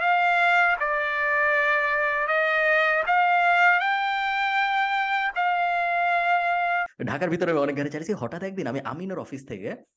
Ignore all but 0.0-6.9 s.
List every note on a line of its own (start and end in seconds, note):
0.00 0.76 F5
0.79 2.27 D5
2.27 3.03 D#5
3.07 3.79 F5
3.79 5.31 G5
5.35 6.86 F5